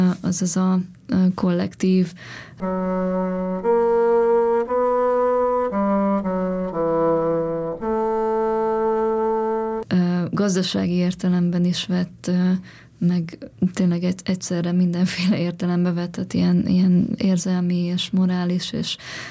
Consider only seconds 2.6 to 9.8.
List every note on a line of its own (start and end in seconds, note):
2.60 3.62 F#3
3.62 4.65 A#3
4.66 5.70 B3
5.70 6.22 G3
6.23 6.71 F#3
6.71 7.74 E3
7.80 9.83 A3